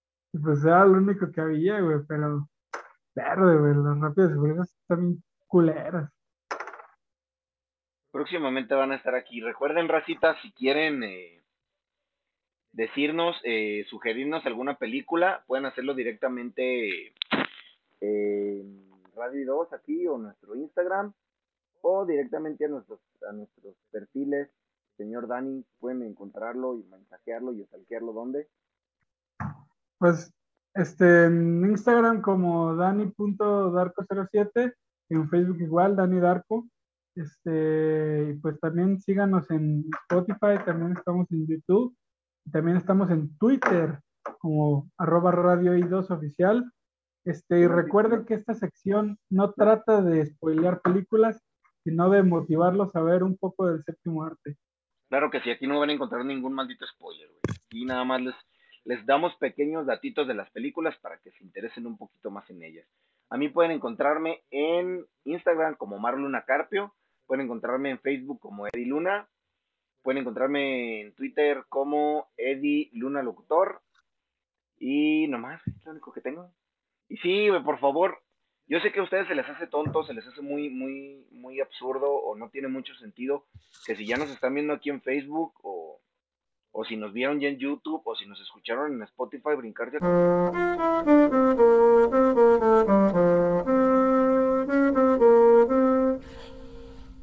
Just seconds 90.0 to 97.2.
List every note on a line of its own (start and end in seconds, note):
90.00 90.52 F3
90.52 90.77 F4
90.77 91.03 E4
91.05 91.30 D4
91.30 91.55 C4
91.56 92.08 A#3
92.10 92.34 C4
92.34 92.58 A#3
92.58 92.84 A3
92.86 93.12 G3
93.12 93.63 F3
93.64 94.66 C4
94.66 94.92 C#4
94.93 95.18 C4
95.18 95.66 A#3
95.66 96.18 C4